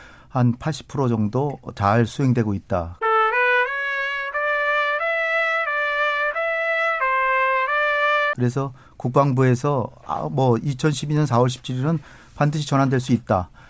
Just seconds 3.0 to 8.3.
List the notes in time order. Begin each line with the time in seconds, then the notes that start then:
3.01 A4
3.32 B4
3.65 C#5
4.33 D5
4.99 E5
5.65 D5
6.34 E5
7.00 C5
7.67 D5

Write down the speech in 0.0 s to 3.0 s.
한 80% 정도 잘 수행되고 있다.